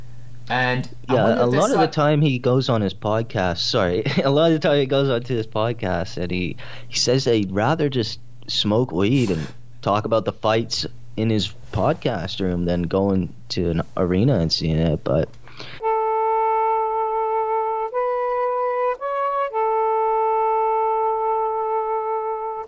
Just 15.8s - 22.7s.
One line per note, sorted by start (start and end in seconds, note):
15.80 17.91 A4
17.91 18.97 B4
18.98 19.50 C#5
19.50 22.66 A4